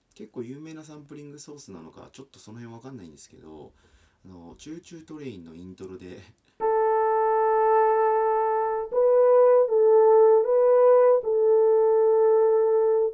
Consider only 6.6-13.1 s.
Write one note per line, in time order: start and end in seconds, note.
6.60 8.90 A4
8.91 9.68 B4
9.68 10.44 A4
10.44 11.21 B4
11.23 13.13 A4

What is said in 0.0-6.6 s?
結構有名なサンプリングソースなのかちょっとその辺わかんないんですけど あの Choo Choo TRAIN のイントロで